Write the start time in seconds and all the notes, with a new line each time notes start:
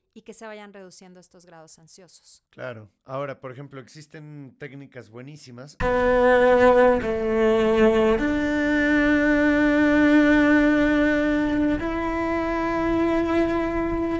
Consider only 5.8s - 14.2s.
5.81 B3
7.02 A3
8.18 D4
11.79 E4